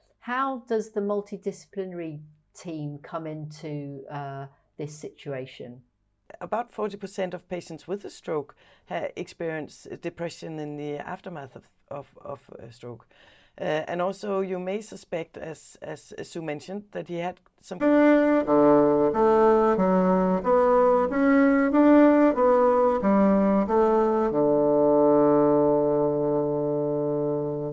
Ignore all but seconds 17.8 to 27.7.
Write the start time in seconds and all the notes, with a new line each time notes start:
17.80 D4
18.46 D3
19.13 A3
19.76 F#3
20.43 B3
21.09 C#4
21.71 D4
22.34 B3
23.01 G3
23.67 A3
24.30 D3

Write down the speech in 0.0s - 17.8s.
How does the multidisciplinary team come into uh, this situation? About 40% of patients with a stroke experience depression in the aftermath of, of, of a stroke. Uh, and also, you may suspect, as, as, as Sue mentioned, that he had some